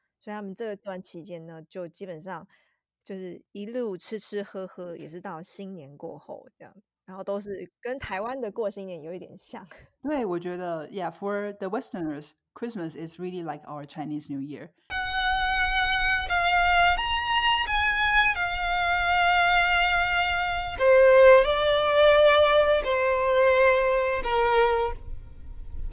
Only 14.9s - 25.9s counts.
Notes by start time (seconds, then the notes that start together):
14.90 F#5
16.29 F5
16.97 A#5
17.66 G#5
18.35 F5
20.78 C5
21.44 D5
22.84 C5
24.23 A#4